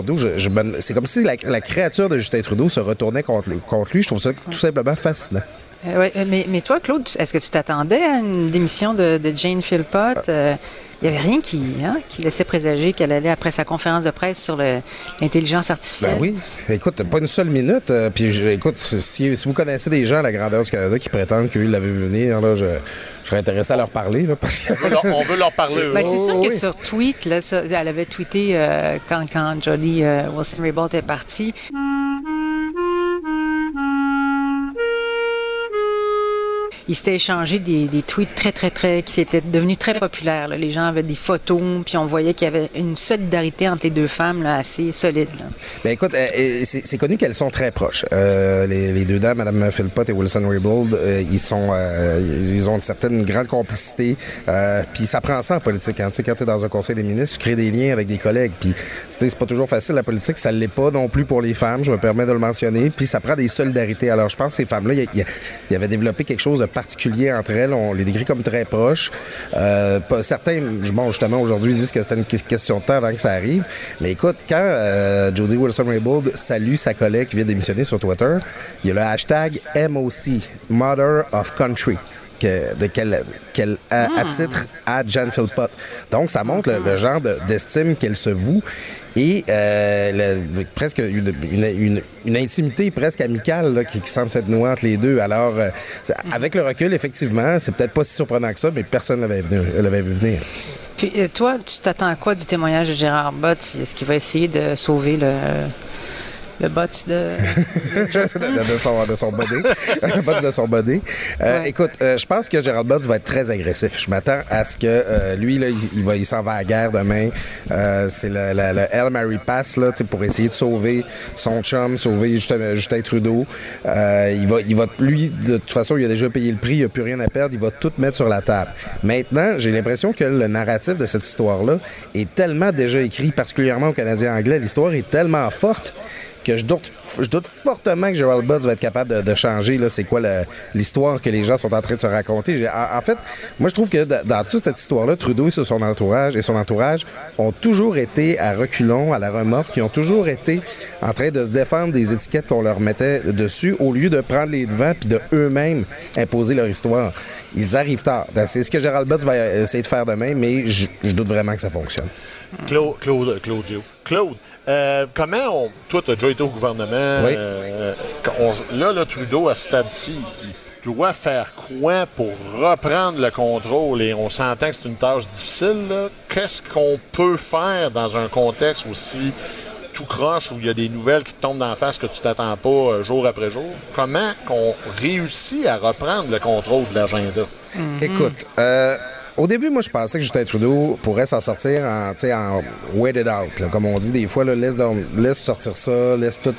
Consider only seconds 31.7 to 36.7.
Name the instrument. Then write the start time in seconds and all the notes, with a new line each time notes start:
clarinet
31.70 C#4
32.21 D#4
32.72 F4
33.20 D#4
33.71 C#4
34.75 A#4
35.70 G#4